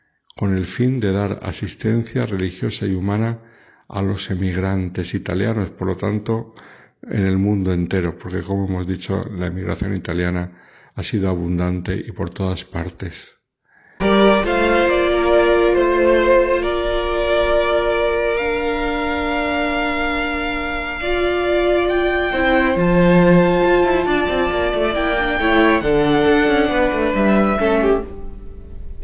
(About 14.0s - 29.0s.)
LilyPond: <<
  \new Staff \with { instrumentName = "violin" } { \time 4/4 \tempo 4 = 137 d''4 f''4 d''2 | c''2 d''2~ | d''2 f''2~ | f''1~ |
f''2 g''2 | a''1~ | a''4 g''2 fis''4~ | fis''2 e''2 | }
  \new Staff \with { instrumentName = "violin" } { \time 4/4 ais'4 c''4. ais'4. | c''2 ais'2~ | ais'1~ | ais'1 |
d''2. c''4~ | c''2. d''4~ | d''2 cis''4 a'4~ | a'4 b'2 a'8 g'8 | }
  \new Staff \with { instrumentName = "viola" } { \time 4/4 g'4 f'2.~ | f'1~ | f'2 d'2~ | d'1 |
f'2. e'4 | f'1~ | f'4 e'8 d'8 e'4 d'4~ | d'2. cis'4 | }
  \new Staff \with { instrumentName = "cello" } { \time 4/4 g4 a4 ais2 | a2 ais2~ | ais1~ | ais1~ |
ais2. c'4 | f2 f'8 e'8 d'8 c'8 | ais8 a8 ais4 a4 d4 | d'8 cis'8 b8 a8 g4 a4 | }
>>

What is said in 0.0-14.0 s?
con el fin de dar asistencia religiosa y humana a los emigrantes italianos, por lo tanto, en el mundo entero, porque como hemos dicho, la emigración italiana ha sido abundante y por todas partes.